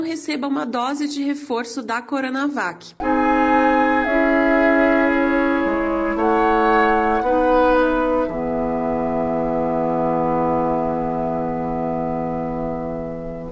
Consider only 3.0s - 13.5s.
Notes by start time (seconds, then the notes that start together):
3.00 C4 D#4 G#4 G#5
4.04 C#4 E4 E5
5.13 C#5
5.64 G#3
6.15 A3 C#5 F#5
7.21 B3 D#4 B4
7.74 E5
8.27 E3 B3 G#4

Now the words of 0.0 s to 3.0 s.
receba uma dose de reforço da Coronavac.